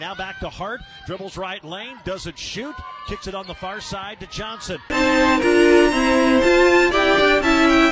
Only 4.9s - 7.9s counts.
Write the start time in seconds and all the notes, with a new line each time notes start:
4.90 C4 D#4 C5 A5
5.37 D4 F4 A#4 A#5
5.90 C4 E4 C5
6.41 F4 A5
6.90 E4 G4 D5 G5
7.20 D4
7.40 C#4 E4 E5 A5
7.68 G5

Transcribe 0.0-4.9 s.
Now back to Hart. Dribbles right lane. Doesn't shoot. Kicks it on the far side to Johnson.